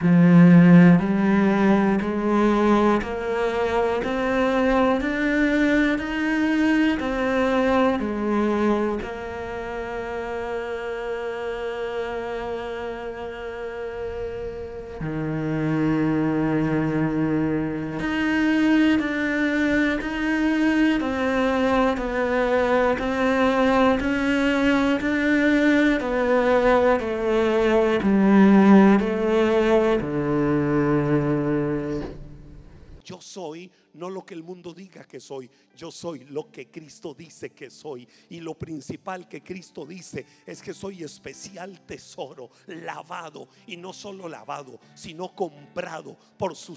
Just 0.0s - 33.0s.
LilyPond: \new Staff \with { instrumentName = "cello" } { \time 4/4 \tempo 4 = 60 f4 g4 gis4 ais4 | c'4 d'4 dis'4 c'4 | gis4 ais2.~ | ais2. dis4~ |
dis2 dis'4 d'4 | dis'4 c'4 b4 c'4 | cis'4 d'4 b4 a4 | g4 a4 d2 | }